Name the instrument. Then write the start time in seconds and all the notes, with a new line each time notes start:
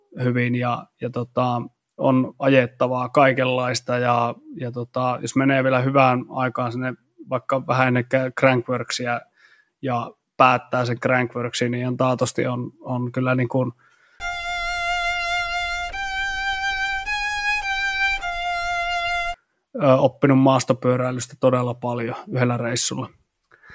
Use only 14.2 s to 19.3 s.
violin
14.20 F5
15.92 G5
17.05 G#5
17.61 G5
18.21 F5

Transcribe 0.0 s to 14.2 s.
hyvin ja, ja tota, on ajettavaa kaikenlaista ja, ja tota, jos menee vielä hyvään aikaan sinne vaikka vähän ennen Crankworksia ja päättää sen Crankworksin, niin ihan taatosti on, on kyllä niin kuin,